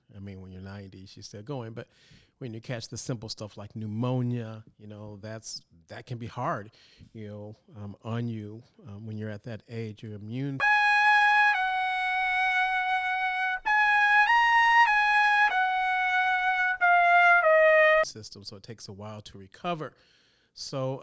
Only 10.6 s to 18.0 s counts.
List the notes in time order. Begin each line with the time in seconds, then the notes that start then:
10.60 G#5
11.54 F#5
13.65 G#5
14.26 A#5
14.86 G#5
15.49 F#5
16.80 F5
17.42 D#5